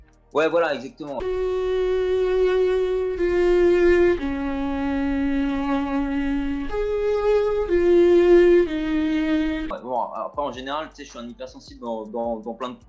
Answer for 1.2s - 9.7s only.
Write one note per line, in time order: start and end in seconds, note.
1.20 3.17 F#4
3.17 4.17 F4
4.18 6.68 C#4
6.69 7.68 G#4
7.68 8.66 F4
8.66 9.66 D#4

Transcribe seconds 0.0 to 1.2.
Ouais, voilà, exactement.